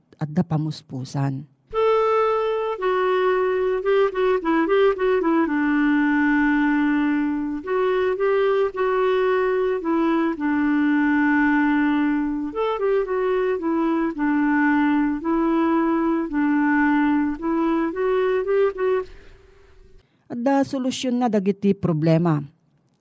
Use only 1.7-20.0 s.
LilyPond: \new Staff \with { instrumentName = "clarinet" } { \time 4/4 \tempo 4 = 111 a'2 fis'2 | g'8 fis'8 e'8 g'8 fis'8 e'8 d'4~ | d'2. fis'4 | g'4 fis'2 e'4 |
d'1 | a'8 g'8 fis'4 e'4 d'4~ | d'4 e'2 d'4~ | d'4 e'4 fis'4 g'8 fis'8 | }